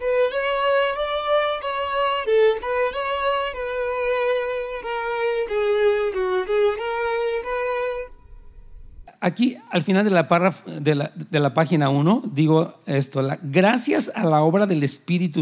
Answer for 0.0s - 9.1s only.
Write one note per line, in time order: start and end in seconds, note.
0.00 0.31 B4
0.31 0.96 C#5
0.96 1.60 D5
1.61 2.25 C#5
2.25 2.57 A4
2.62 2.93 B4
2.93 3.53 C#5
3.53 4.82 B4
4.82 5.47 A#4
5.48 6.13 G#4
6.14 6.46 F#4
6.46 6.78 G#4
6.78 7.42 A#4
7.43 8.08 B4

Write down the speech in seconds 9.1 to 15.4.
aquí al final de la, de la, de la página 1 digo esto, gracias a la obra del Espíritu